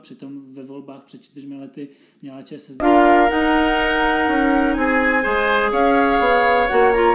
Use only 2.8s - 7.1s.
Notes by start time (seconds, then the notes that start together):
2.80 D4 F4 A#4 F5
3.28 D#4 F#5
4.28 C#4
4.73 C4 G#4 G#5
5.22 G#3 G#4 C5
5.71 C#4 C#5 F5
6.19 B3
6.67 A#3 F#4 F#5
6.93 F4 A#5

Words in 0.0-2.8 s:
přitom ve volbách před čtyřmi lety měla ČSSD